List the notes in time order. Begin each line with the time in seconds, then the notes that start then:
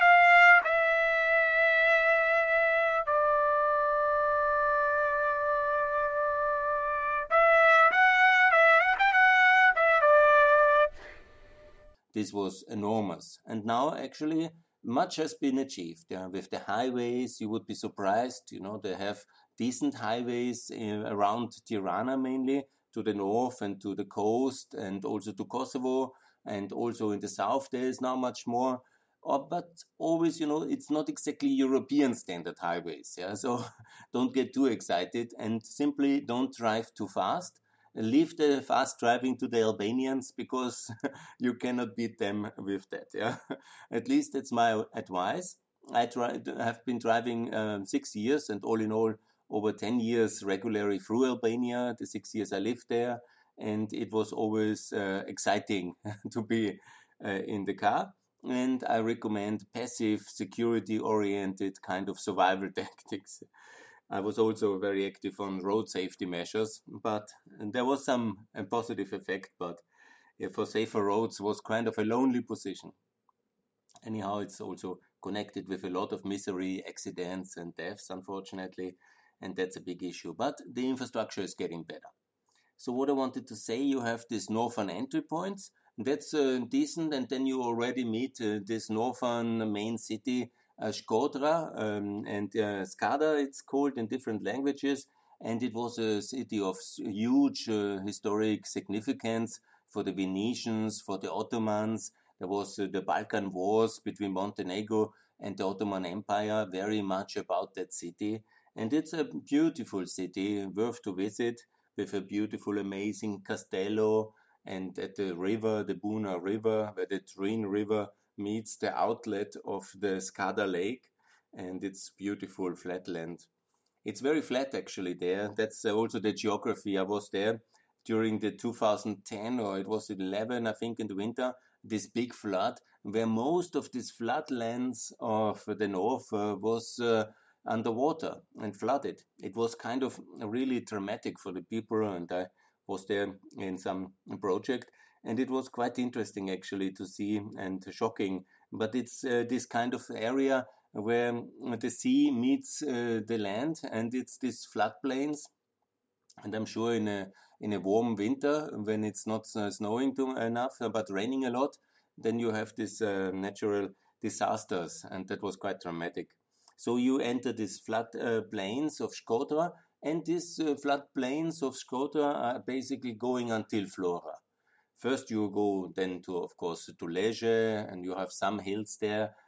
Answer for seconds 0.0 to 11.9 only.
0.00 F5
0.64 E5
3.05 D5
7.30 E5
7.91 F#5
8.51 E5
8.80 F#5
8.98 G5
9.12 F#5
9.75 E5
10.01 D5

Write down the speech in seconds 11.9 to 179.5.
This was enormous. And now actually much has been achieved. Yeah. With the highways, you would be surprised. You know, they have decent highways uh, around Tirana mainly, to the north and to the coast and also to Kosovo and also in the south there is now much more. Uh, but always you know it's not exactly european standard highways yeah? So don't get too excited and simply don't drive too fast. Leave the fast driving to the albanians because you cannot beat them with that yeah? At least that's my advice. I try, have been driving um, six years and all in all over 10 years regularly through Albania, the six years I lived there. And it was always uh, exciting to be uh, in the car. And I recommend passive, security oriented kind of survival tactics. I was also very active on road safety measures, but there was some positive effect. But for safer roads was kind of a lonely position. Anyhow, it's also connected with a lot of misery, accidents, and deaths, unfortunately and that's a big issue. But the infrastructure is getting better. So what I wanted to say, you have these northern entry points. That's uh, decent, and then you already meet uh, this northern main city, uh, um, and uh, Skadar, it's called in different languages. And it was a city of huge uh, historic significance for the Venetians, for the Ottomans. There was uh, the Balkan Wars between Montenegro and the Ottoman Empire, very much about that city. And it's a beautiful city, worth to visit, with a beautiful, amazing castello and at the river, the Buna River, where the Drin River meets the outlet of the Skadar Lake, and it's beautiful flatland. It's very flat actually there. That's also the geography. I was there during the 2010 or it was 11, I think, in the winter. This big flood, where most of these floodlands of the north uh, was uh, underwater and flooded. It was kind of really dramatic for the people, and I was there in some project, and it was quite interesting actually to see and shocking. But it's uh, this kind of area where the sea meets uh, the land, and it's these floodplains. And I'm sure in a in a warm winter when it's not uh, snowing too enough but raining a lot, then you have these uh, natural disasters, and that was quite dramatic. So you enter these flood uh, plains of Shkodra, and these uh, flood plains of Shkodra are basically going until Vlora. First you go then to, of course, to Lezhë, and you have some hills there,